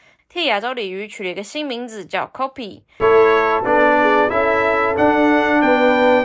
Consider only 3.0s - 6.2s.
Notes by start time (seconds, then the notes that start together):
3.00 A3 E4 A4 C#5
3.65 B3 D4 D5
4.01 G#4
4.29 C#4 E4 A4 E5
4.95 D4 F#5
5.61 B3 B4 G5